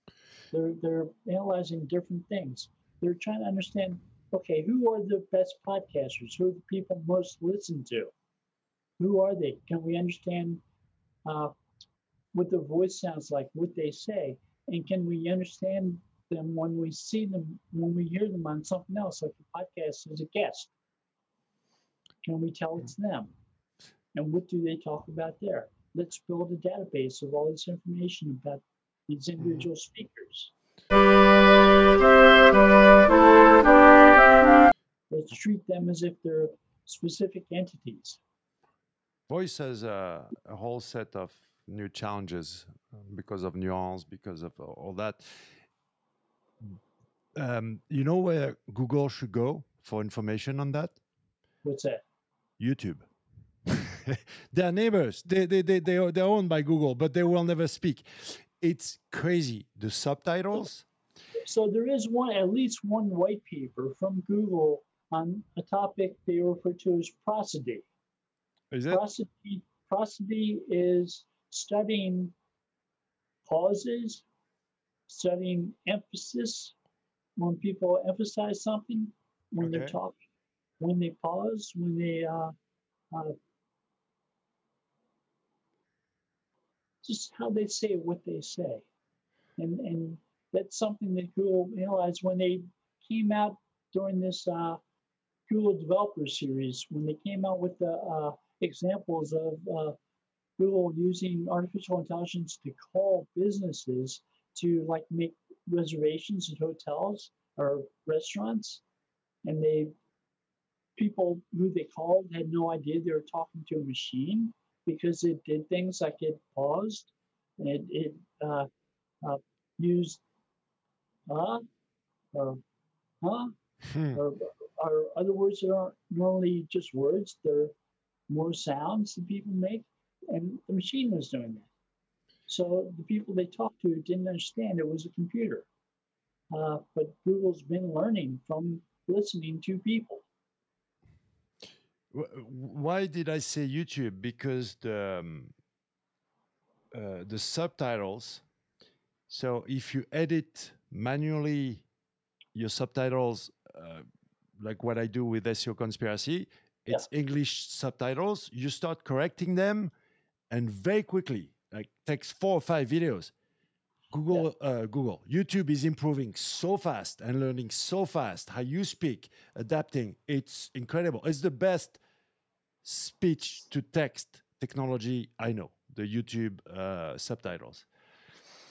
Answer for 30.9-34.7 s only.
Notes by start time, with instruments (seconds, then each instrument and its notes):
30.90 bassoon G3, clarinet G4, oboe B4, flute D5
31.98 bassoon C4, oboe C5, flute E5
32.52 bassoon G3, oboe B4, flute D5
33.07 bassoon A3, clarinet E4, oboe A4, flute C5
33.61 bassoon B3, clarinet D4, oboe G4, flute D5
34.15 bassoon C4, clarinet C4, flute E5
34.41 clarinet D4, flute F5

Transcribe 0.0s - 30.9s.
They're they're analyzing different things. They're trying to understand okay, who are the best podcasters? Who are the people most listened to? Who are they? Can we understand uh, what their voice sounds like, what they say? And can we understand them when we see them, when we hear them on something else, like a podcast as a guest? Can we tell it's them? And what do they talk about there? Let's build a database of all this information about these individual speakers.